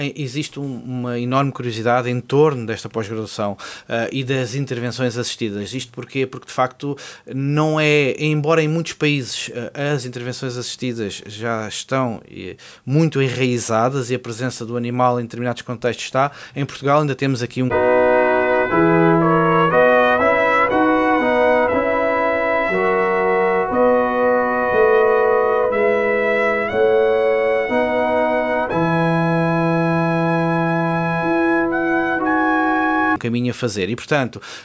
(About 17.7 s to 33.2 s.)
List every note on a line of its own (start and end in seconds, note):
17.70 18.70 B3
17.70 18.69 D#4
17.70 18.70 F#4
17.70 19.18 B4
18.69 19.71 E3
18.69 19.69 E4
18.69 19.20 G#4
19.20 19.70 A#4
19.20 19.70 C#5
19.70 20.19 B3
19.70 20.19 F#4
19.70 22.70 B4
19.70 20.18 D#5
20.18 20.69 C#4
20.18 20.69 E4
20.18 20.68 E5
20.70 21.19 D#4
20.70 21.20 F#4
20.70 21.68 F#5
21.19 21.69 B3
21.19 21.71 D#4
21.68 22.69 C#4
21.68 22.72 E4
21.68 23.67 E5
22.69 23.69 F#3
22.69 25.69 F#4
22.69 23.68 A#4
23.68 24.70 B3
23.68 26.68 B4
23.68 25.71 D#5
24.71 25.70 A3
25.69 26.70 G#3
25.69 27.69 E4
25.69 26.68 E5
26.68 27.69 A3
26.68 27.69 C#5
26.68 28.68 F#5
27.69 28.69 B3
27.69 28.69 D#4
27.69 33.16 B4
28.69 31.21 E3
28.69 32.19 E4
28.69 31.69 G#5
31.21 32.16 E4
31.70 32.20 F#5
32.16 33.16 D#4
32.16 33.16 F#4
32.24 33.16 G#5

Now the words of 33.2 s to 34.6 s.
caminho a fazer. E, portanto,